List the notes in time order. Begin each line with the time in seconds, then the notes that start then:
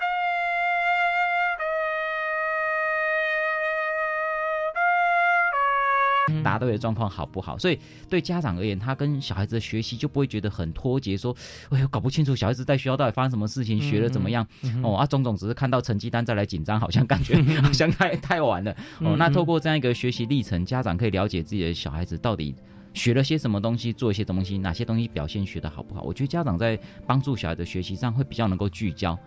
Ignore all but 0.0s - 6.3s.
0.00 F5
1.58 D#5
4.74 F5
5.52 C#5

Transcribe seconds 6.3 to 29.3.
答对的状况好不好。所以对家长而言，他跟小孩子的学习就不会觉得很脱节，说，哎呦，搞不清楚小孩子在学校到底发生什么事情，学的怎么样。哦，啊，种种只是看到成绩单再来紧张，好像感觉 好像太太晚了。哦嗯，那透过这样一个学习历程，家长可以了解自己的小孩子到底。学了些什么东西，做一些东西，哪些东西表现学的好不好？我觉得家长在帮助小孩的学习上会比较能够聚焦。